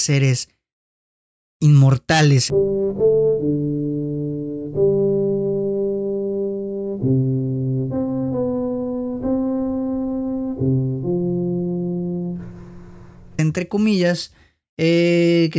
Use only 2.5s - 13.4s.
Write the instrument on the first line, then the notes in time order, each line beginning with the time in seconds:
tuba
2.50 G3
2.98 A3
3.39 D3
4.75 G3
7.01 C3
7.90 C4
8.32 B3
9.22 C4
10.59 C3
11.03 F3